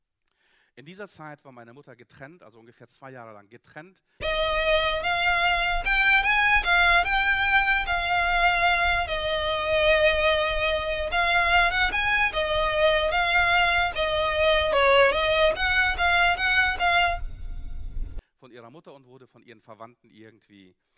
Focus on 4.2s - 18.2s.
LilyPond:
\new Staff \with { instrumentName = "violin" } { \time 4/4 \tempo 4 = 148 dis''2 f''2 | g''4 gis''4 f''4 g''4~ | g''4 f''2. | dis''1~ |
dis''4 f''4. fis''8 gis''4 | dis''2 f''2 | dis''2 cis''4 dis''4 | fis''4 f''4 fis''4 f''4 | }